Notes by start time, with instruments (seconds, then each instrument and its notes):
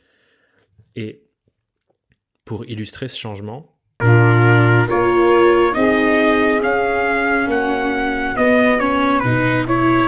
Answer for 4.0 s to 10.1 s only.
4.00 tuba A#2, viola D4, saxophone F4, trumpet A#4
4.87 tuba A#3, viola F4, saxophone A#4, trumpet C#5
5.72 tuba C4, viola D#4, saxophone G#4, trumpet D#5
6.62 tuba C#4, viola C#4, trumpet F5
7.46 tuba A#3, saxophone F#4, trumpet F#5
8.35 viola B3, tuba B3, trumpet D#5
8.79 viola C#4, trumpet C#5
9.19 tuba B2, viola D#4, trumpet B4
9.67 viola E4, trumpet C#5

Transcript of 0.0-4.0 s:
Et pour illustrer ce changement